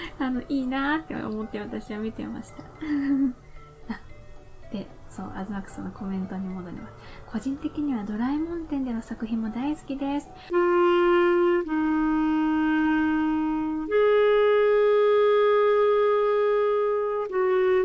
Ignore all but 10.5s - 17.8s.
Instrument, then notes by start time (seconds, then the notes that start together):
clarinet
10.50 F4
11.64 D#4
13.88 G#4
17.29 F#4